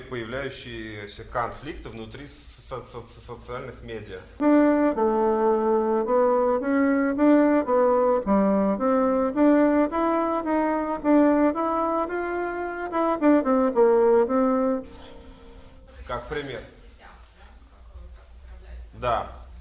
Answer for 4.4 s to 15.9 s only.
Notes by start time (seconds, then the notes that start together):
4.40 D4
4.95 A3
6.05 B3
6.60 C#4
7.16 D4
7.65 B3
8.25 G3
8.78 C4
9.34 D4
9.90 E4
10.44 D#4
11.03 D4
11.54 E4
12.08 F4
12.90 E4
13.20 D4
13.44 C4
13.74 A#3
14.27 C4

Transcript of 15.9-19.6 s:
Как пример. Да.